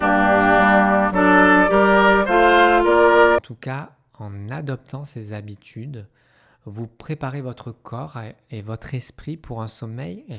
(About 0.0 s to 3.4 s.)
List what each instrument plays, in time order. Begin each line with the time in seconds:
0.00 bassoon G2, clarinet A#3, oboe D4, flute G4
0.57 bassoon G3
1.11 bassoon F#3, clarinet D4, oboe A4, flute D5
1.67 bassoon G3, clarinet G4, oboe A#4
2.25 bassoon A3, clarinet F4, oboe C5, flute F5
2.84 bassoon A#3, oboe A#4, flute D5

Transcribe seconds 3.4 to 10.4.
tout cas, en adoptant ces habitudes, vous préparez votre corps et votre esprit pour un sommeil